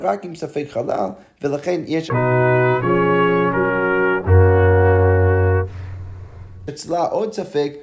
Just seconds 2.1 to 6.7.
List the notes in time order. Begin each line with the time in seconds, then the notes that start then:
2.10 B2 D#4 F#4 B4
2.81 F3 C#4 G#4 C#5
3.52 F#3 F#4 A#4
4.24 F#2 A#3 C#4 F#4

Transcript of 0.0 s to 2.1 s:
רק עם ספק חלל, ולכן יש